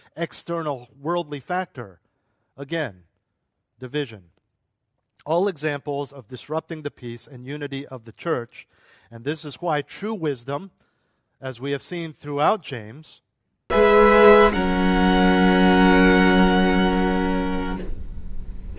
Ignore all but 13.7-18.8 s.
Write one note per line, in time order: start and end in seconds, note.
13.70 14.54 G#3
13.70 14.52 G#4
13.70 14.51 B4
13.70 14.51 E5
14.52 17.78 F#3
14.52 17.77 C#4
14.52 17.77 A#4
14.52 17.76 F#5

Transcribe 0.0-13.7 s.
external worldly factor. Again, division. All examples of disrupting the peace and unity of the church. And this is why true wisdom, as we have seen throughout James,